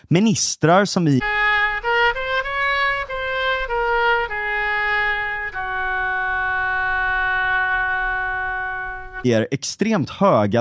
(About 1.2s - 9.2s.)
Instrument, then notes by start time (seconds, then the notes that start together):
oboe
1.20 G#4
1.83 A#4
2.14 C5
2.43 C#5
3.08 C5
3.68 A#4
4.28 G#4
5.52 F#4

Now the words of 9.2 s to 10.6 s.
ger extremt höga